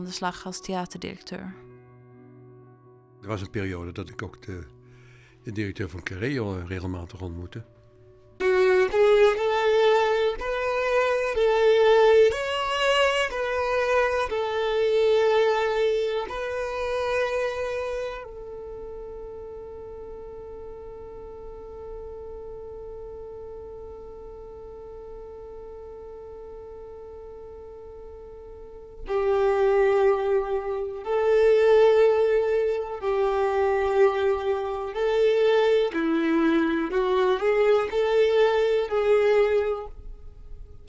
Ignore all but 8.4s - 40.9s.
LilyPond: \new Staff \with { instrumentName = "violin" } { \time 4/4 \tempo 4 = 61 fis'8 gis'8 a'4 b'4 a'4 | cis''4 b'4 a'2 | b'2 a'2~ | a'1~ |
a'1~ | a'4 g'2 a'4~ | a'4 g'2 a'4 | e'4 fis'8 gis'8 a'4 gis'4 | }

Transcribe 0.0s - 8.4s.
de slag als theaterdirecteur. Er was een periode dat ik ook de, de directeur van Carreo regelmatig ontmoette.